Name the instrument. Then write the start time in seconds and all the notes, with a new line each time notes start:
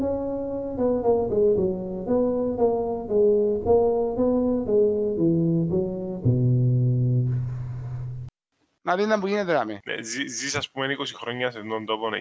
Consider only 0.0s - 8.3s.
tuba
0.00 C#4
0.78 B3
1.03 A#3
1.30 G#3
1.56 F#3
2.06 B3
2.57 A#3
3.08 G#3
3.65 A#3
4.16 B3
4.66 G#3
5.17 E3
5.70 F#3
6.24 B2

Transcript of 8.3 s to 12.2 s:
να δεις να που γίνεται δάμε. Ναι, ζεις ας πούμε 20 χρόνια σε τον τόπο, ναι.